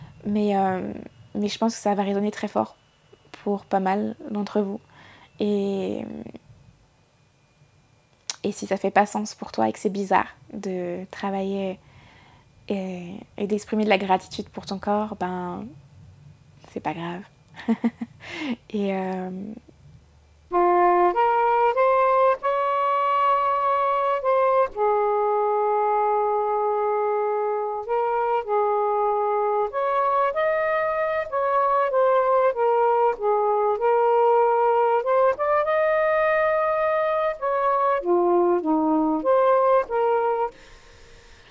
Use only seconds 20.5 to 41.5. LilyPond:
\new Staff \with { instrumentName = "saxophone" } { \time 4/4 \tempo 4 = 96 f'4 ais'4 c''4 cis''4~ | cis''2 c''8. gis'4~ gis'16~ | gis'2.~ gis'8. ais'16~ | ais'8. gis'2 cis''4 dis''16~ |
dis''4~ dis''16 cis''4 c''4 ais'8.~ | ais'16 gis'4 ais'2 c''8 d''16~ | d''16 dis''2~ dis''8. cis''4 | f'4 dis'4 c''4 ais'4 | }